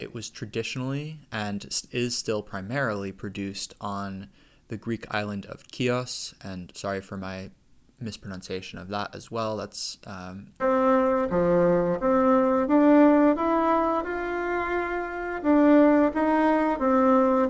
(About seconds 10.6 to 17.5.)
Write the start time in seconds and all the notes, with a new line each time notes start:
10.60 C4
11.30 F3
11.99 C4
12.67 D4
13.36 E4
14.04 F4
15.42 D4
16.13 D#4
16.79 C4